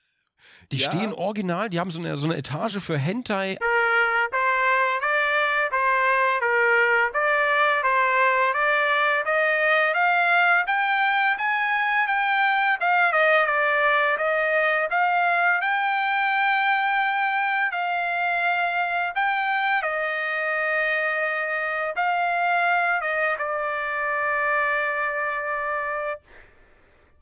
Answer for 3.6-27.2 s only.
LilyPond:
\new Staff \with { instrumentName = "trumpet" } { \time 4/4 \tempo 4 = 85 ais'4 c''4 d''4 c''4 | ais'4 d''4 c''4 d''4 | dis''4 f''4 g''4 gis''4 | g''4 f''8 dis''8 d''4 dis''4 |
f''4 g''2. | f''2 g''4 dis''4~ | dis''2 f''4. dis''8 | d''1 | }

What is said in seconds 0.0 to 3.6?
Die Ja. stehen original, die haben so eine, so eine Etage für Hentai,